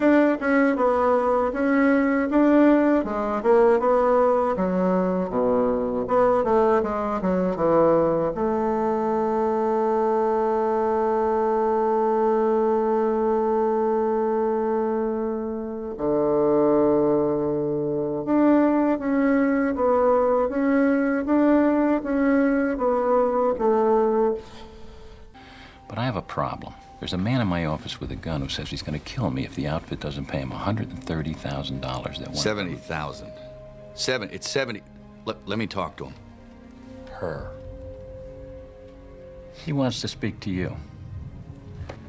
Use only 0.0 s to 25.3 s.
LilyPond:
\new Staff \with { instrumentName = "bassoon" } { \time 4/4 \tempo 4 = 79 d'8 cis'8 b4 cis'4 d'4 | gis8 ais8 b4 fis4 b,4 | b8 a8 gis8 fis8 e4 a4~ | a1~ |
a1~ | a4 d2. | d'4 cis'4 b4 cis'4 | d'4 cis'4 b4 a4 | }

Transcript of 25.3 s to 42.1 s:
But I have a problem. There's a man in my office with a gun who says he's going to kill me if the outfit doesn't pay him $130,000 that one. Seventy thousand. Seven. It's seventy. Let, let me talk to him. Her. He wants to speak to you.